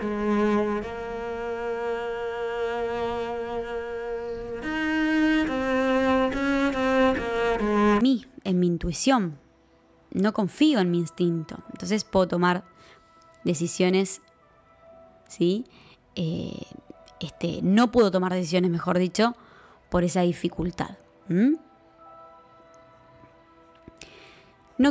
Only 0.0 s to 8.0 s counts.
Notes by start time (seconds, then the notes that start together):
0.00 G#3
0.82 A#3
4.62 D#4
5.47 C4
6.33 C#4
6.73 C4
7.17 A#3
7.59 G#3